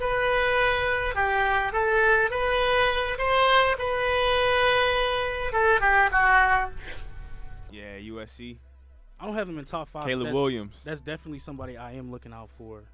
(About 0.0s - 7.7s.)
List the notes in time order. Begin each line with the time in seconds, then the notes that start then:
0.00 B4
1.14 G4
1.72 A4
2.30 B4
3.18 C5
3.78 B4
5.52 A4
5.80 G4
6.11 F#4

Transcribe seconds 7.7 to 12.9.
Yeah, USC. I don't have him in top five. Caleb that's, Williams. That's definitely somebody I am looking out for.